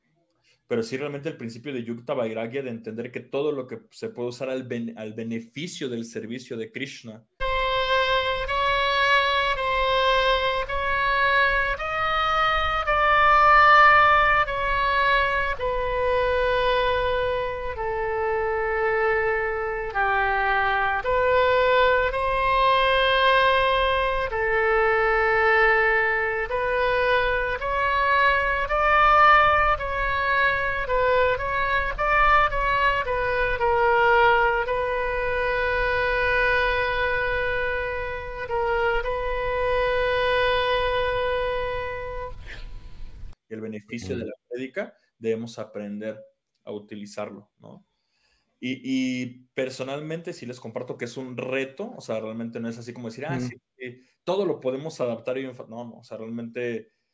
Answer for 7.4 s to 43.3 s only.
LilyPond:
\new Staff \with { instrumentName = "oboe" } { \time 4/4 \tempo 4 = 55 c''4 cis''4 c''4 cis''4 | dis''4 d''4. cis''4 b'8~ | b'4. a'2 g'8~ | g'8 b'4 c''2 a'8~ |
a'4. b'4 cis''4 d''8~ | d''8 cis''4 b'8 cis''8 d''8 cis''8 b'8 | ais'4 b'2.~ | b'8 ais'8 b'2. | }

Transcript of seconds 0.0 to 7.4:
Pero sí, realmente el principio de Yukta Vairagya de entender que todo lo que se puede usar al, al beneficio del servicio de Krishna